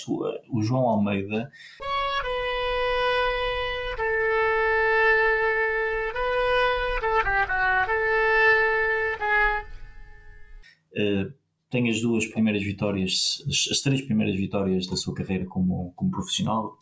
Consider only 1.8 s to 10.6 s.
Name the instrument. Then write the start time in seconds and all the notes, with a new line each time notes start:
oboe
1.80 C#5
2.23 B4
3.97 A4
6.14 B4
7.01 A4
7.24 G4
7.48 F#4
7.87 A4
9.19 G#4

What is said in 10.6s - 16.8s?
uh, tem as duas primeiras vitórias, as, as, três primeiras vitórias da sua carreira como, como profissional,